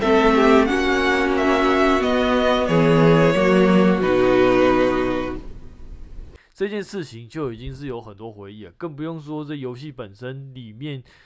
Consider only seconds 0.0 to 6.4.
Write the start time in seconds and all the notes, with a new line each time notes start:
0.00 A3 C4 A4 E5
0.34 G4
0.65 A#3 C#4 F#4 F#5
1.36 E5
2.00 B3 D#5
2.66 E3 G#4 C#5
3.34 F#3 A#3 F#4
4.00 B2 D#4 B4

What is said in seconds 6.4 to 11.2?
这件事情就已经是有很多回忆了，更不用说这游戏本身里面